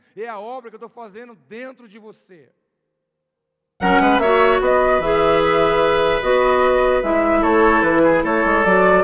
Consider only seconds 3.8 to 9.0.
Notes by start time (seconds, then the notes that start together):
3.80 F#3 C#4 A#4 F#5
4.00 G#3 B4
4.18 A#3 F#4 C#5 E5
4.60 B3 B4 D#5
4.99 E3 G#4 E5
6.22 B3 F#4 D#5
7.02 G#3 E4 E5
7.41 A3 A4 C#5
7.82 E3 B4
8.03 G#4
8.23 A3 A4 C#5
8.45 G#3
8.65 F#3 F#4 D5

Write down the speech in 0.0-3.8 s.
É a obra que eu estou fazendo dentro de você.